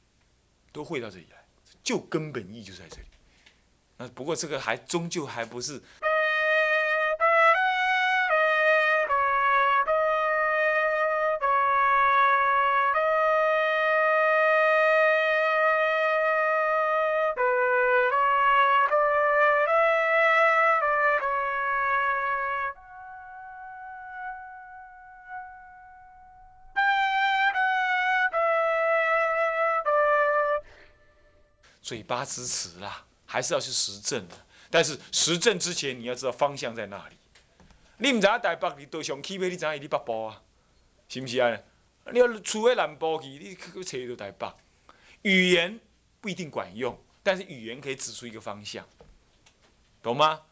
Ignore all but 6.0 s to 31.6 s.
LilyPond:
\new Staff \with { instrumentName = "trumpet" } { \time 4/4 \tempo 4 = 78 dis''4. e''8 fis''4 dis''4 | cis''4 dis''2 cis''4~ | cis''4 dis''2.~ | dis''2~ dis''8. b'4 cis''16~ |
cis''8. d''4 e''4. d''8 cis''16~ | cis''4.~ cis''16 fis''2~ fis''16~ | fis''2. g''4 | fis''4 e''2 d''4 | }